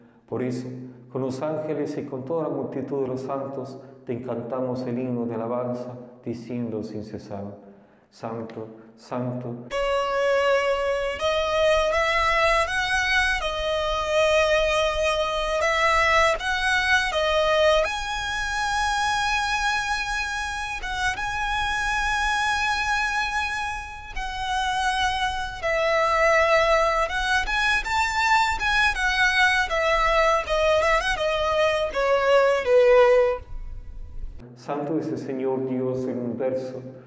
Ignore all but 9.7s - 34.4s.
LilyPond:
\new Staff \with { instrumentName = "violin" } { \time 4/4 \tempo 4 = 81 cis''2 dis''4 e''4 | fis''4 dis''2. | e''4 fis''4 dis''4 gis''4~ | gis''2. fis''8 gis''8~ |
gis''2.~ gis''8 fis''8~ | fis''4. e''2 fis''8 | gis''8 a''4 gis''8 fis''4 e''4 | dis''8 e''16 fis''16 dis''4 cis''4 b'4 | }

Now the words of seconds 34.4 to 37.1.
Santo es el Señor Dios del universo,